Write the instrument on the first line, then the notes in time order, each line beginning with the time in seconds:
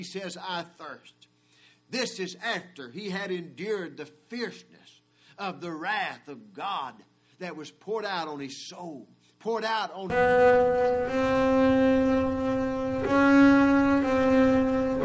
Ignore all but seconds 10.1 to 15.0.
double bass
10.10 B3
11.07 C4
13.05 C#4
14.02 C4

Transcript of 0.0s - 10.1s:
says, I thirst. This is after he had endured the fierceness of the wrath of God that was poured out on his soul, poured out on